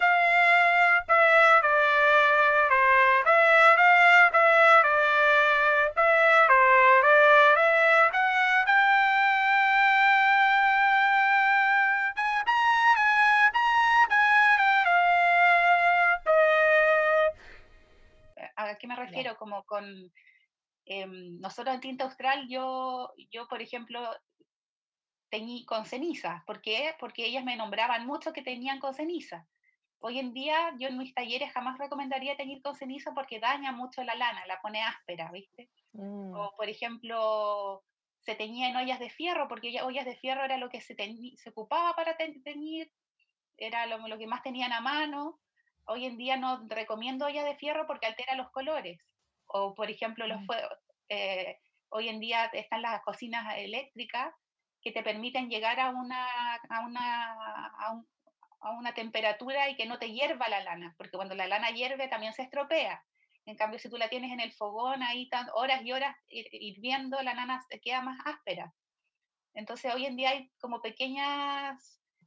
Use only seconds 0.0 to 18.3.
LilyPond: \new Staff \with { instrumentName = "trumpet" } { \time 4/4 \tempo 4 = 111 f''2 e''4 d''4~ | d''4 c''4 e''4 f''4 | e''4 d''2 e''4 | c''4 d''4 e''4 fis''4 |
g''1~ | g''2~ g''8 gis''8 ais''4 | gis''4 ais''4 gis''4 g''8 f''8~ | f''2 dis''2 | }